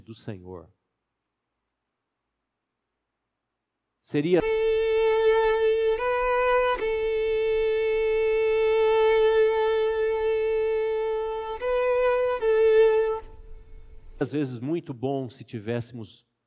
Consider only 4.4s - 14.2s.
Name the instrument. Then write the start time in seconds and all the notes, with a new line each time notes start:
violin
4.40 A4
5.98 B4
6.80 A4
11.60 B4
12.40 A4